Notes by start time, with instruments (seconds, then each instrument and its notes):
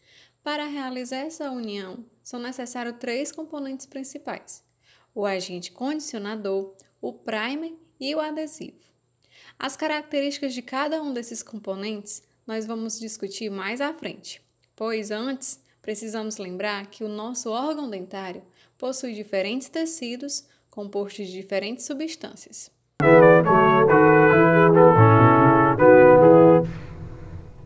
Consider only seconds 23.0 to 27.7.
23.00 tuba E3, trombone B3, horn G#4, trumpet E5
23.21 trumpet D5
23.43 tuba F#3, trombone A3, horn A4, trumpet C#5
23.88 tuba D#3, trombone F#4, trumpet B4
24.30 tuba E3, trombone E4
24.52 horn G#4
24.73 trombone B3, trumpet A4
24.96 tuba A2, trombone C#4, horn E4
25.17 tuba B2
25.38 tuba C#3
25.77 tuba D#3, trombone B3, horn F#4, trumpet B4
26.18 tuba E3, horn E4, trumpet G#4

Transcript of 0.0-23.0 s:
Para realizar essa união, são necessários três componentes principais: o agente condicionador, o primer e o adesivo. As características de cada um desses componentes nós vamos discutir mais à frente, pois antes precisamos lembrar que o nosso órgão dentário possui diferentes tecidos compostos de diferentes substâncias.